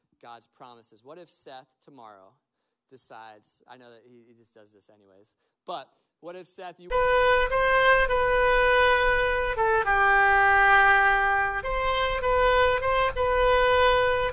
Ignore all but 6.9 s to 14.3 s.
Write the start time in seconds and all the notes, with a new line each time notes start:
6.90 B4
7.50 C5
8.08 B4
9.56 A4
9.85 G4
11.63 C5
12.21 B4
12.81 C5
13.15 B4